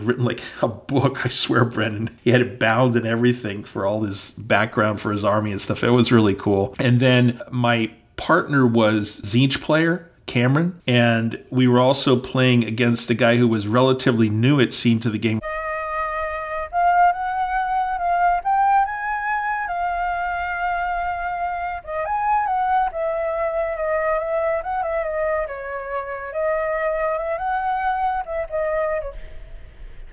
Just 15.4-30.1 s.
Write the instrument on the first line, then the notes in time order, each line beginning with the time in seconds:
flute
15.41 D#5
16.71 F5
17.12 F#5
17.97 F5
18.44 G5
18.85 G#5
19.67 F5
21.84 D#5
22.05 G#5
22.46 F#5
22.91 E5
23.76 D#5
24.19 E5
24.63 F#5
24.82 E5
25.03 D#5
25.47 C#5
26.32 D#5
27.18 E5
27.38 F#5
28.25 E5
28.49 D#5
29.01 C#5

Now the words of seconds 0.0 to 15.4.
written like a book, I swear, Brendan. He had it bound and everything for all his background for his army and stuff. It was really cool. And then my partner was Tzeentch player Cameron. And we were also playing against a guy who was relatively new, it seemed, to the game,